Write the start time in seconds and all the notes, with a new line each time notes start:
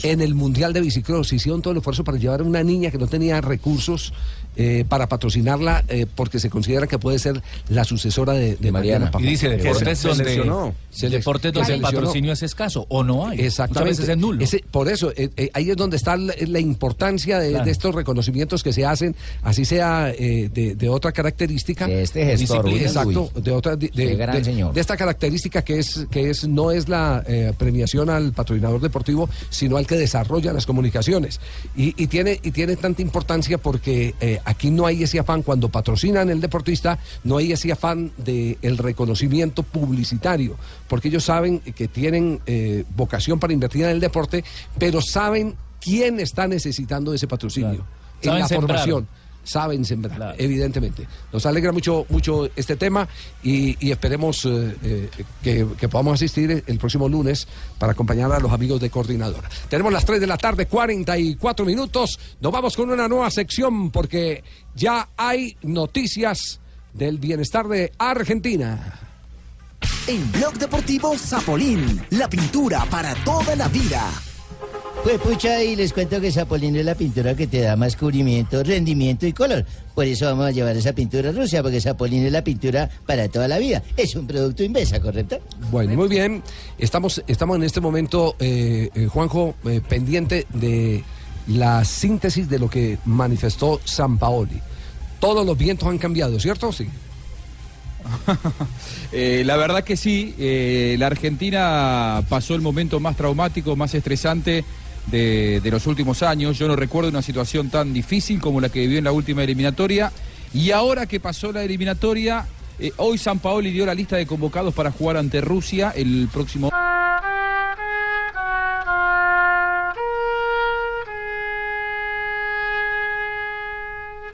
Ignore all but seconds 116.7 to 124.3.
116.70 F4
117.21 G4
117.77 G#4
118.34 F#4
118.85 F4
119.95 A#4
121.06 G#4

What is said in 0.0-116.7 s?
En el Mundial de Bicicross. Hicieron todo el esfuerzo para llevar a una niña que no tenía recursos eh, para patrocinarla eh, porque se considera que puede ser la sucesora de, de Mariana. Y dice deportes Se donde, lesionó. Se deportes donde se el lesionó. patrocinio es escaso o no hay. Exactamente. Muchas veces es nulo. Ese- por eso, eh, eh, ahí es donde está la, la importancia de, Claro. de estos reconocimientos que se hacen, así sea eh, de, de otra característica. este gestor, Exacto, de otra. De, Qué de- gran de- señor. de esta característica que es, que es no es la eh, premiación al patrocinador deportivo, sino al que desarrolla las comunicaciones. Y, y tiene, y tiene tanta importancia porque eh, aquí no hay ese afán, cuando patrocinan el deportista, no hay ese afán del reconocimiento publicitario, porque ellos saben que tienen eh, vocación para invertir en el deporte, pero saben quién está necesitando ese patrocinio. En la sembrar. formación saben sembrar, evidentemente. Nos alegra mucho, mucho este tema y, y esperemos eh, eh, que, que podamos asistir el próximo lunes para acompañar a los amigos de Coordinadora. Tenemos las 3 de la tarde, 44 minutos. Nos vamos con una nueva sección porque ya hay noticias del bienestar de Argentina. En Blog Deportivo Zapolín, la pintura para toda la vida. Pues pucha, y les cuento que Zapolín es la pintura que te da más cubrimiento, rendimiento y color. Por eso vamos a llevar esa pintura a Rusia, porque Zapolín es la pintura para toda la vida. Es un producto Invesa, ¿correcto? Bueno, muy bien. Estamos, estamos en este momento, eh, eh, Juanjo, eh, pendiente de la síntesis de lo que manifestó San Paoli. Todos los vientos han cambiado, ¿cierto? Sí. Eh, la verdad que sí, eh, la Argentina pasó el momento más traumático, más estresante de, de los últimos años. Yo no recuerdo una situación tan difícil como la que vivió en la última eliminatoria. Y ahora que pasó la eliminatoria, eh, hoy San Paoli dio la lista de convocados para jugar ante Rusia el próximo